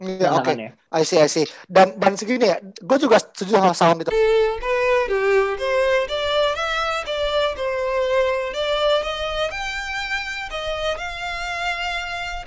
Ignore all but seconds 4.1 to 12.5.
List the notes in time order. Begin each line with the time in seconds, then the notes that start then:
4.10 A4
4.61 B4
5.08 G4
5.58 C5
6.08 D5
6.55 E5
7.06 D5
7.56 C5
8.53 D5
9.02 D#5
9.51 G5
10.50 D#5
10.97 F5